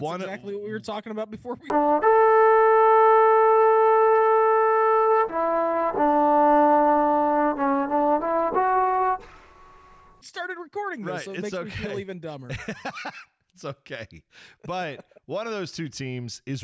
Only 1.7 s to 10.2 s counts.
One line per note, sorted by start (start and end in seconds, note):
1.70 2.01 D4
2.01 5.28 A4
5.28 5.93 E4
5.97 7.56 D4
7.56 7.88 C#4
7.88 8.20 D4
8.20 8.53 E4
8.54 9.19 F#4